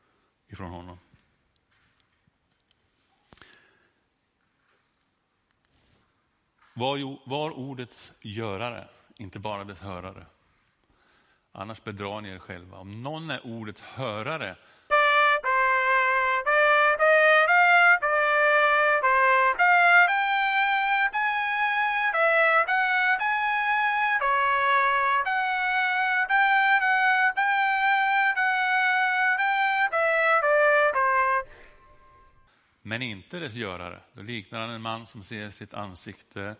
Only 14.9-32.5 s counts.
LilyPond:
\new Staff \with { instrumentName = "trumpet" } { \time 4/4 \tempo 4 = 116 d''4 c''2 d''4 | dis''4 f''4 d''2 | c''4 f''4 g''2 | gis''2 e''4 fis''4 |
gis''2 cis''2 | fis''2 g''4 fis''4 | g''2 fis''2 | g''4 e''4 d''4 c''4 | }